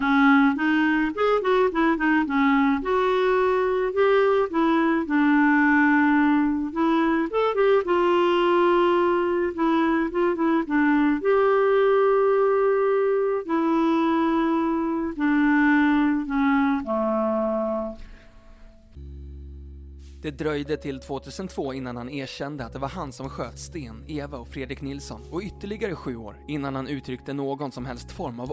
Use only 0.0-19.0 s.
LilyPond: \new Staff \with { instrumentName = "clarinet" } { \time 4/4 \tempo 4 = 107 cis'4 dis'4 gis'8 fis'8 e'8 dis'8 | cis'4 fis'2 g'4 | e'4 d'2. | e'4 a'8 g'8 f'2~ |
f'4 e'4 f'8 e'8 d'4 | g'1 | e'2. d'4~ | d'4 cis'4 a2 | }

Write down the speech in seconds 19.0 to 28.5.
Det dröjde till 2002 innan han erkände att det var han som sköt Sten, Eva och Fredrik Nilsson och ytterligare sju år innan han uttryckte någon som helst form av